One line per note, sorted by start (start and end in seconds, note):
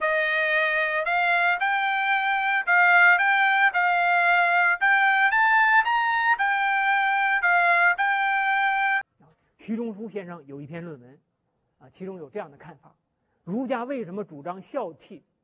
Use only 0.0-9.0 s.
0.00 1.05 D#5
1.05 1.58 F5
1.59 2.65 G5
2.66 3.18 F5
3.18 3.71 G5
3.73 4.79 F5
4.80 5.31 G5
5.31 5.84 A5
5.84 6.37 A#5
6.38 7.41 G5
7.41 7.95 F5
7.97 9.01 G5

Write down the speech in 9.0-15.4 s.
啊。徐中书先生有一篇论文啊，其中有这样的看法：儒家为什么主张孝悌、